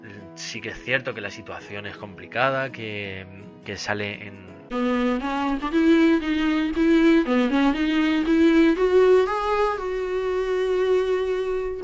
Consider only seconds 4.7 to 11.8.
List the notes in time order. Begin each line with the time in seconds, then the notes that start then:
4.70 B3
5.20 C#4
5.61 D4
5.72 E4
6.20 D#4
6.76 E4
7.25 B3
7.50 C#4
7.73 D#4
8.26 E4
8.76 F#4
9.26 G#4
9.77 F#4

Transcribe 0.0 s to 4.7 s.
sí que es cierto que la situación es complicada, que, sale en,